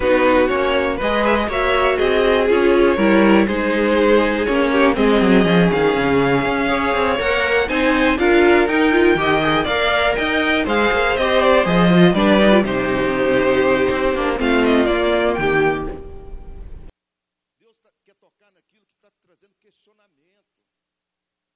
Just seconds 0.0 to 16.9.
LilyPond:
<<
  \new Staff \with { instrumentName = "violin" } { \time 4/4 \tempo 4 = 121 b'4 cis''4 dis''8 e''16 dis''16 e''4 | dis''4 cis''2 c''4~ | c''4 cis''4 dis''4. f''8~ | f''2~ f''8 fis''4 gis''8~ |
gis''8 f''4 g''2 f''8~ | f''8 g''4 f''4 dis''8 d''8 dis''8~ | dis''8 d''4 c''2~ c''8~ | c''4 f''8 dis''8 d''4 g''4 | }
  \new Staff \with { instrumentName = "violin" } { \time 4/4 fis'2 b'4 cis''4 | gis'2 ais'4 gis'4~ | gis'4. g'8 gis'2~ | gis'4. cis''2 c''8~ |
c''8 ais'2 dis''4 d''8~ | d''8 dis''4 c''2~ c''8~ | c''8 b'4 g'2~ g'8~ | g'4 f'2 g'4 | }
  \new Staff \with { instrumentName = "viola" } { \time 4/4 dis'4 cis'4 gis'4 fis'4~ | fis'4 f'4 e'4 dis'4~ | dis'4 cis'4 c'4 cis'4~ | cis'4. gis'4 ais'4 dis'8~ |
dis'8 f'4 dis'8 f'8 g'8 gis'8 ais'8~ | ais'4. gis'4 g'4 gis'8 | f'8 d'8 dis'16 f'16 dis'2~ dis'8~ | dis'8 d'8 c'4 ais2 | }
  \new Staff \with { instrumentName = "cello" } { \time 4/4 b4 ais4 gis4 ais4 | c'4 cis'4 g4 gis4~ | gis4 ais4 gis8 fis8 f8 dis8 | cis4 cis'4 c'8 ais4 c'8~ |
c'8 d'4 dis'4 dis4 ais8~ | ais8 dis'4 gis8 ais8 c'4 f8~ | f8 g4 c2~ c8 | c'8 ais8 a4 ais4 dis4 | }
>>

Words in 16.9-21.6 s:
Deus tá, quer tocar naquilo que está trazendo questionamento.